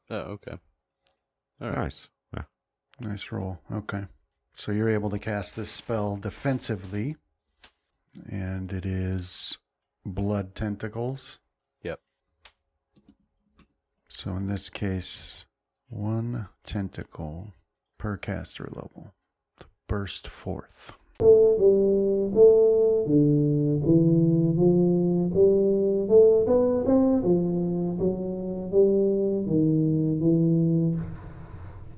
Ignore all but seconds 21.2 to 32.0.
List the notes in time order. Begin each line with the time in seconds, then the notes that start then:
21.20 A3
21.57 G3
22.34 A3
23.06 D3
23.85 E3
24.56 F3
25.34 G3
26.08 A3
26.46 B3
26.86 C4
27.23 F3
27.99 F#3
28.71 G3
29.46 D#3
30.20 E3